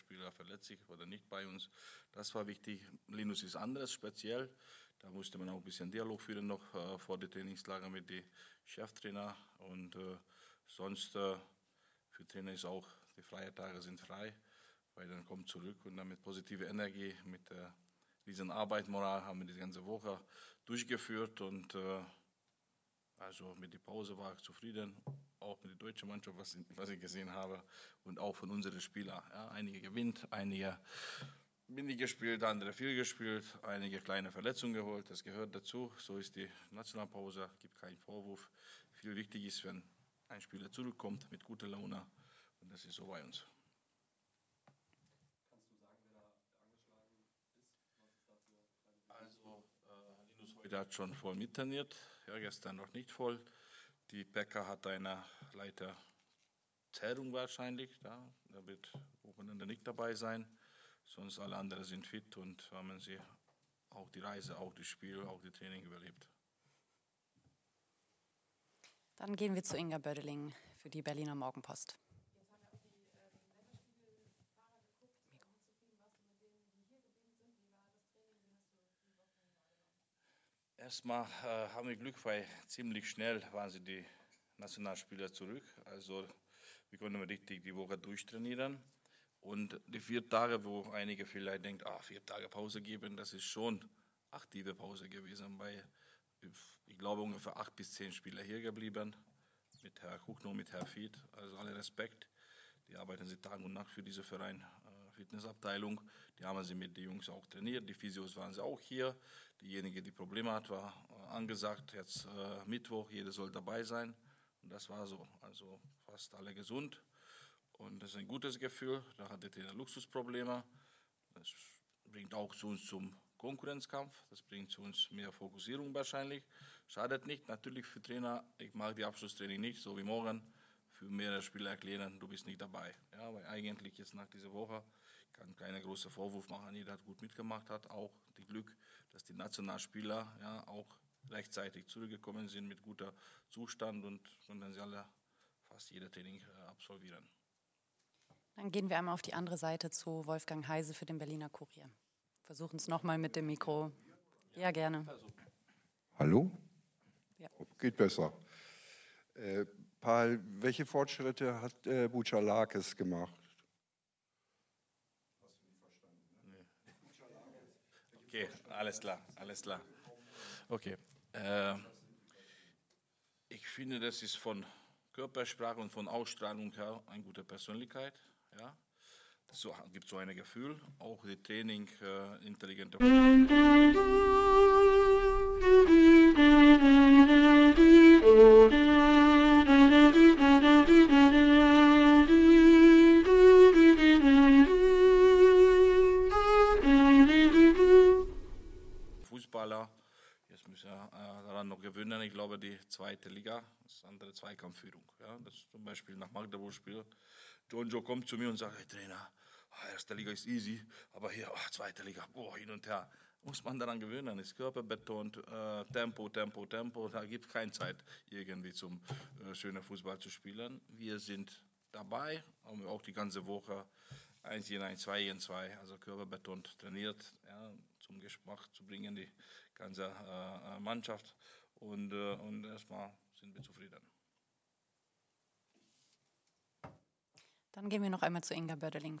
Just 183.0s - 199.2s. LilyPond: \new Staff \with { instrumentName = "viola" } { \time 4/4 \tempo 4 = 126 c'4 d'4 g'2~ | g'4. fis'8 e'4 d'4 | cis'4 d'4 e'4 a4 | d'2 cis'8 d'8 e'8 cis'8 |
d'8 e'8 cis'8 d'2 e'8~ | e'4. fis'4 e'8 dis'8 cis'8~ | cis'8 fis'2.~ fis'8 | gis'4 cis'4 dis'8 e'8 fis'4 | }